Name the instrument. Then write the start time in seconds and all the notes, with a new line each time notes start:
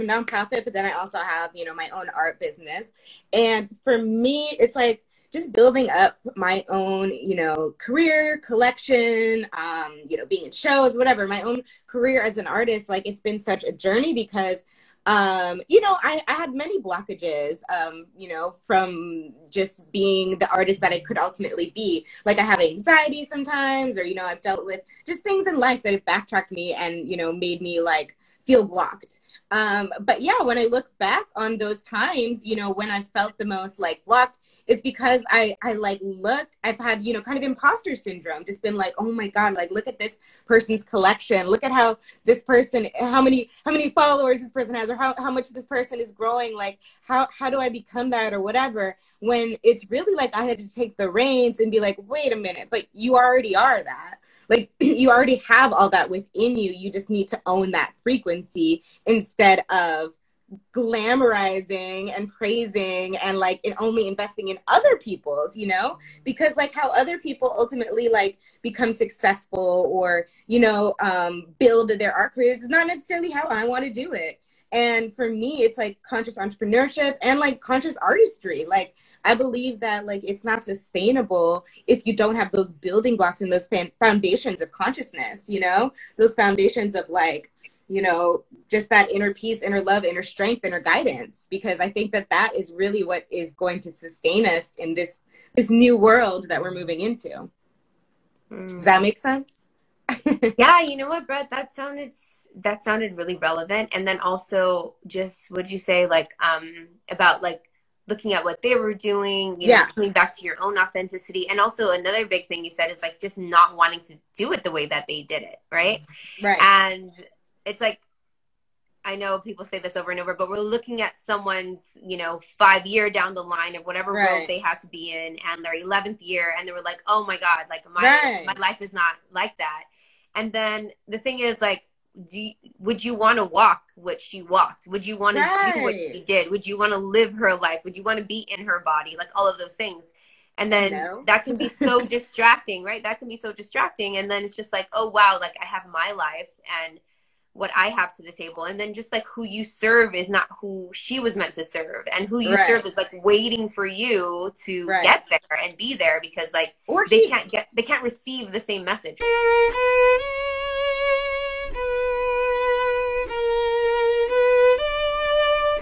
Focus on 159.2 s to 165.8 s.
violin
159.20 A#4
159.73 B4
160.18 C#5
161.74 B4
163.28 A#4
164.28 B4
164.77 D5